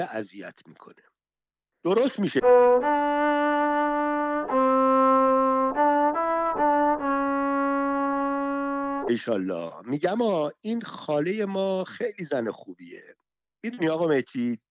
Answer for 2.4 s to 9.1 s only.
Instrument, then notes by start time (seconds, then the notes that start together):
trombone
2.42 B3
2.81 D4
4.50 C4
5.74 D4
6.14 E4
6.57 D4
6.98 C#4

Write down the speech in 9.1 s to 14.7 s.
ایشالله. میگم این خاله ما خیلی زن خوبیه. می‌دونی آقا مهتی